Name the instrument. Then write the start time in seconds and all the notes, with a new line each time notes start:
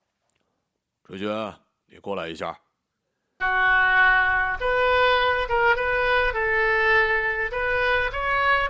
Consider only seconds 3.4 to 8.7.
oboe
3.40 F#4
4.60 B4
5.48 A#4
5.76 B4
6.33 A4
7.51 B4
8.12 C#5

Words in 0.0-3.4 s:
陈寻，你过来一下。